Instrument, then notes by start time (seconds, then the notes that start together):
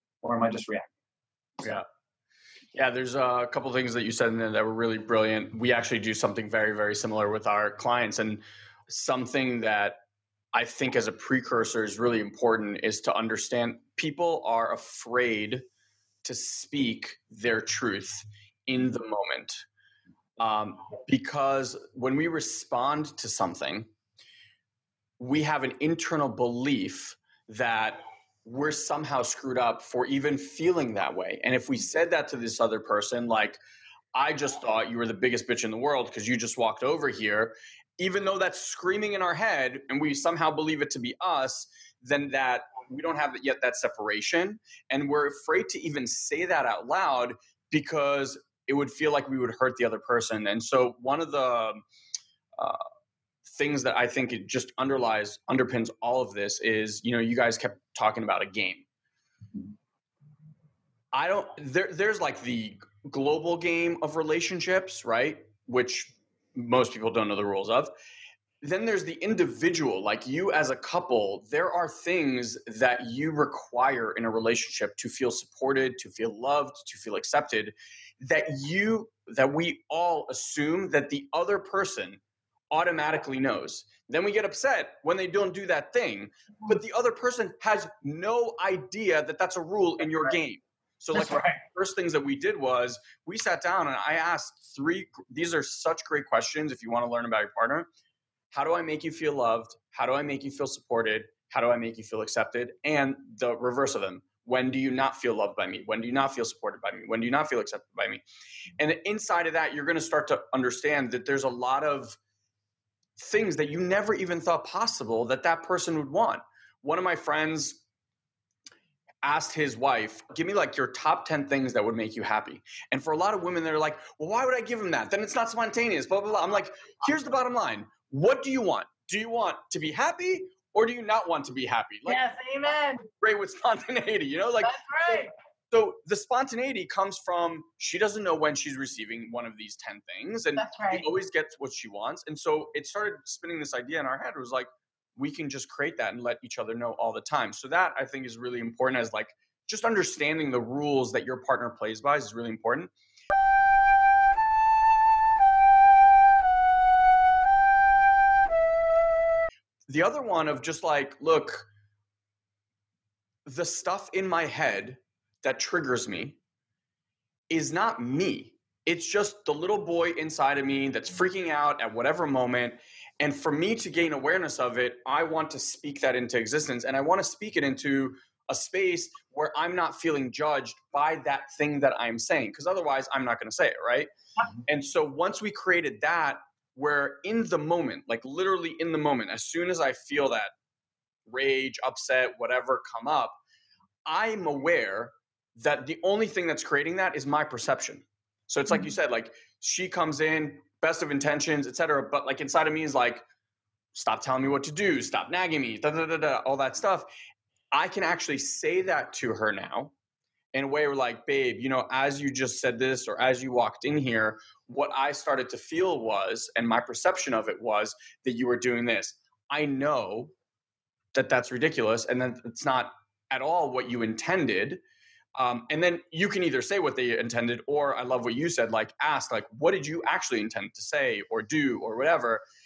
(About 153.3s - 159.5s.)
flute
153.30 G5
154.35 A5
155.38 G5
156.41 F#5
157.44 G5
158.48 E5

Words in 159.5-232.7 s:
The other one of just like, look, the stuff in my head that triggers me is not me. It's just the little boy inside of me that's freaking out at whatever moment. And for me to gain awareness of it, I want to speak that into existence and I want to speak it into a space where I'm not feeling judged by that thing that I'm saying, because otherwise I'm not going to say it, right? Mm-hmm. And so once we created that, where in the moment, like literally in the moment, as soon as I feel that rage, upset, whatever come up, I'm aware that the only thing that's creating that is my perception. So it's like you mm-hmm. said, like she comes in, best of intentions, etc. But like inside of me is like, stop telling me what to do, stop nagging me, da, da, da, da, all that stuff. I can actually say that to her now in a way where like, babe, you know, as you just said this or as you walked in here, what I started to feel was, and my perception of it was that you were doing this. I know that that's ridiculous and that it's not at all what you intended. Um, and then you can either say what they intended, or I love what you said, like ask, like, what did you actually intend to say or do or whatever.